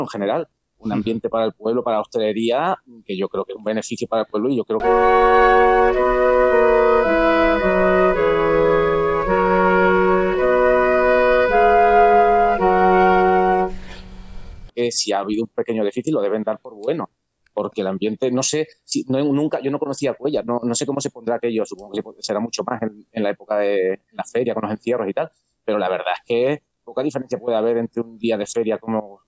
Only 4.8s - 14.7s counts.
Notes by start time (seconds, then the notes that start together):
4.80 A#3 F#4 C#5 F#5
5.91 B3 B4 D#5
6.49 A#3
7.02 G#3 E4 E5
7.58 F#3 F#4 D#5
8.13 E3 G#4 C#5
9.26 F#3 F#4 A#4
10.36 B3 B4 D#5
11.47 G#3 G#4 F5
12.57 F#3 F#4 A#4 F#5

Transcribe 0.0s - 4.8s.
en general, un ambiente para el pueblo, para la hostelería, que yo creo que es un beneficio para el pueblo y yo creo